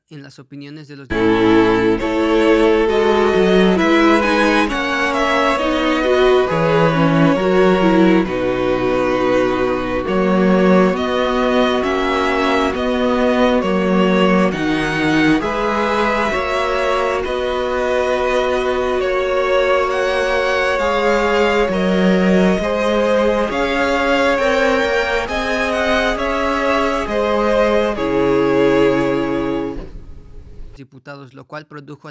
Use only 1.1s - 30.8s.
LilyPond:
<<
  \new Staff \with { instrumentName = "violin" } { \time 4/4 \tempo 4 = 67 a'4 cis''4 dis''4 e''8 gis''8 | fis''8 e''8 dis''4 cis''2 | b'2 cis''4 dis''4 | e''4 dis''4 cis''4 fis''4 |
e''2 dis''2 | cis''4 fis''4 f''4 dis''4~ | dis''4 f''4 g''4 gis''8 fis''8 | e''4 dis''4 cis''2 | }
  \new Staff \with { instrumentName = "violin" } { \time 4/4 e'4 a'2 b'4 | cis''4. b'4. ais'4 | fis'1~ | fis'1 |
b'4 cis''4 b'2 | cis''1 | c''4 cis''2 dis''4 | cis''4 c''4 gis'2 | }
  \new Staff \with { instrumentName = "viola" } { \time 4/4 cis'4 e'4 fis'4 e'8 dis'8 | cis'4 dis'8 fis'8 gis'8 cis'8 fis'8 e'8 | dis'2 ais4 b4 | cis'4 b4 ais4 dis'4 |
gis'4 fis'2.~ | fis'2 gis'4 ais'4 | gis'2 ais'4 gis'4~ | gis'2 e'2 | }
  \new Staff \with { instrumentName = "cello" } { \time 4/4 a,4 a4 gis8 fis8 gis4 | ais4 b4 e4 fis4 | b,2 fis4 b4 | ais4 b4 fis4 dis4 |
gis4 ais4 b2 | ais2 gis4 fis4 | gis4 cis'4 c'8 ais8 c'4 | cis'4 gis4 cis2 | }
>>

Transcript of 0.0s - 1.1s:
en las opiniones de los